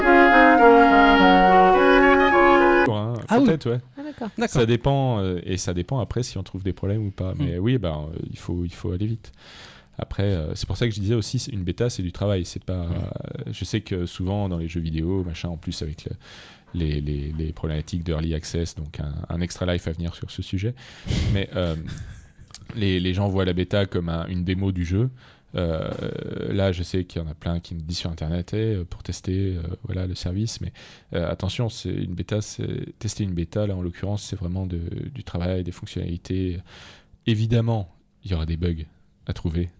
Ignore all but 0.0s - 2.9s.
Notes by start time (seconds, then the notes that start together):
0.00 C#4 F4 G#4 F5
0.30 C4 D#4
0.58 A#3 C#4 A#4
0.90 G#3
1.18 F#3 F#5
1.47 F#4
1.73 C#4 B4 G#5
2.01 C#5
2.19 D#5
2.29 C#3 F4 C#5
2.59 B4